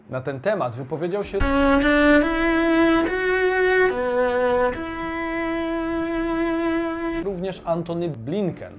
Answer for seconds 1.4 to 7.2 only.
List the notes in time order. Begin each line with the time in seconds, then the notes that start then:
1.40 C#4
1.82 D4
2.21 E4
3.07 F#4
3.90 B3
4.74 E4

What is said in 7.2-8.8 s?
również Antony Blinken,